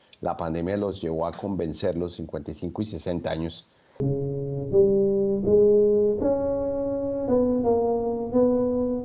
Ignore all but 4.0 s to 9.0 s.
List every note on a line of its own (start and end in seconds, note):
4.00 4.71 C#3
4.71 5.43 G3
5.45 6.17 G#3
6.20 7.27 C#4
7.27 7.63 B3
7.63 8.32 A#3
8.32 9.04 B3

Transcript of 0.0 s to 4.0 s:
la pandemia los llevó a convencer los 55 y 60 años